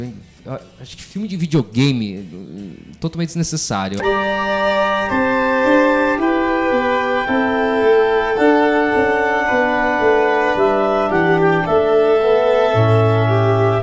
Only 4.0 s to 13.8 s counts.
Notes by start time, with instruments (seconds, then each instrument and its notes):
4.00 tuba G3, trombone G4, violin D5, clarinet A#5
5.08 tuba C4, violin C5, clarinet A5
5.63 tuba D4
6.17 tuba E4, violin B4, clarinet G5
6.71 tuba B3
7.26 tuba C4, trombone E4, violin A4
7.82 tuba A3
8.37 trombone D4, tuba D4, clarinet F#5
8.95 tuba C#4
9.46 tuba B3, violin B4
9.99 tuba A3
10.55 tuba G3, clarinet E5
11.08 tuba E3, violin G4, clarinet F#5
11.40 clarinet G5
11.65 tuba A3, violin A4, clarinet E5
12.21 trombone B3
12.73 tuba A2, trombone C#4
13.28 violin G4